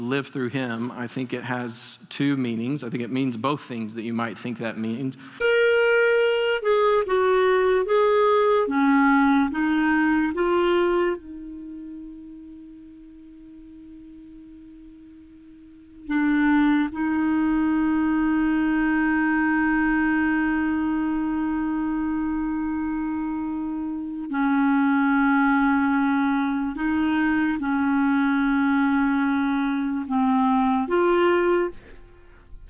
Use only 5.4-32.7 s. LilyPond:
\new Staff \with { instrumentName = "clarinet" } { \time 4/4 \tempo 4 = 73 ais'4. gis'8 fis'4 gis'4 | cis'4 dis'4 f'4 dis'4~ | dis'1~ | dis'4 d'4 dis'2~ |
dis'1~ | dis'2. cis'4~ | cis'2 dis'4 cis'4~ | cis'2 c'4 f'4 | }